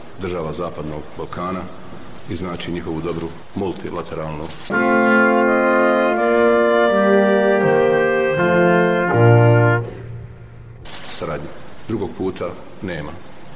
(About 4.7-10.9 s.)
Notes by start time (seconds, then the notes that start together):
4.70 A3 C4 F4 F5
5.46 D#5
6.16 A#3 D5
6.88 G3 G4
7.60 D#3 C5
8.36 F3 A3 F4
9.07 A#2 D4 A#4